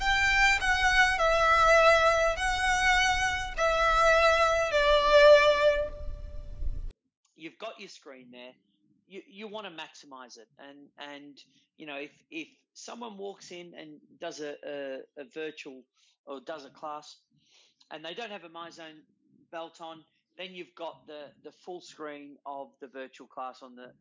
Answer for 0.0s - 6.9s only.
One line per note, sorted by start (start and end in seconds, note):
0.00 0.59 G5
0.60 1.18 F#5
1.18 2.36 E5
2.36 3.53 F#5
3.57 4.71 E5
4.71 5.89 D5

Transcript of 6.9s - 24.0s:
you've got your screen there. You, you want to maximize it, and and you know if if someone walks in and does a, a, a virtual or does a class, and they don't have a MyZone belt on, then you've got the, the full screen of the virtual class on the